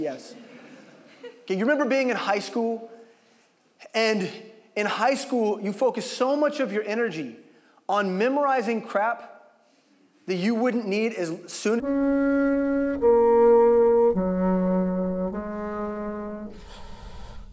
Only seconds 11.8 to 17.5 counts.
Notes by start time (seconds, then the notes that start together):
11.80 C#4
13.00 A#3
14.14 F#3
15.30 G#3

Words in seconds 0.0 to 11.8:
yes. Okay, you remember being in high school, and in high school, you focus so much of your energy on memorizing crap that you wouldn't need as soon